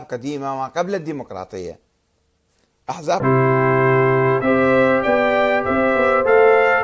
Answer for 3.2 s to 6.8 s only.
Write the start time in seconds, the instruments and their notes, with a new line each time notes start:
3.20 tuba C3, trombone E4, horn G4, trumpet C5
4.40 tuba C4, trombone G4, horn C5, trumpet E5
5.02 tuba B3, horn D5, trumpet G5
5.63 tuba C4, horn C5, trumpet E5
5.95 tuba B3
6.24 tuba A3, trombone A4, trumpet F5